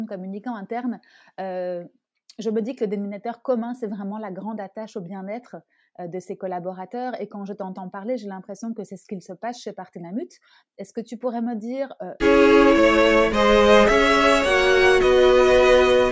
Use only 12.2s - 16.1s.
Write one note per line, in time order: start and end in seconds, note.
12.20 12.75 C#4
12.20 13.33 E4
12.20 12.75 G#4
12.20 13.33 C#5
12.75 13.31 A3
12.75 13.31 C#5
13.31 13.87 G#3
13.31 14.46 G#4
13.31 13.88 C5
13.31 13.86 D#5
13.86 14.44 C#4
13.86 15.00 C#5
13.86 14.43 E5
14.44 15.00 A#3
14.44 16.11 F#4
14.44 15.00 F#5
15.00 16.11 B3
15.00 16.11 B4
15.00 16.11 D#5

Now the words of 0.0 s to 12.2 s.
de communicant interne, euh, je me dis que le dénominateur commun, c'est vraiment la grande attache au bien-être de ses collaborateurs. Et quand je t'entends parler, j'ai l'impression que c'est ce qu'il se passe chez Partenamut. Est-ce que tu pourrais me dire